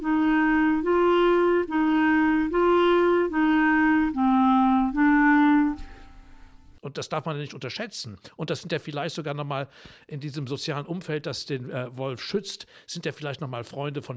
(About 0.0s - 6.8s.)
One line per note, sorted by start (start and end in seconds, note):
0.00 0.82 D#4
0.82 1.64 F4
1.67 2.50 D#4
2.50 3.29 F4
3.29 4.11 D#4
4.12 4.92 C4
4.92 5.75 D4